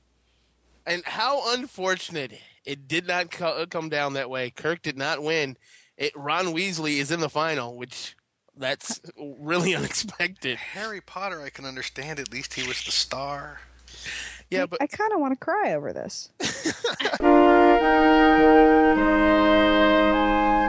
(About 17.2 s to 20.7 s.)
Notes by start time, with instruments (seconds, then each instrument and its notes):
17.20 bassoon D4, clarinet F4, oboe A#4, flute F5
17.79 clarinet D#4, bassoon D#4, flute G5
18.37 bassoon D#3
18.95 bassoon G#3, oboe C5, flute D#5
20.12 flute G#5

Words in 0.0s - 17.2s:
And how unfortunate it did not co- come down that way. Kirk did not win. It Ron Weasley is in the final, which that's really unexpected. Harry Potter, I can understand. At least he was the star. Yeah, but i kind of want to cry over this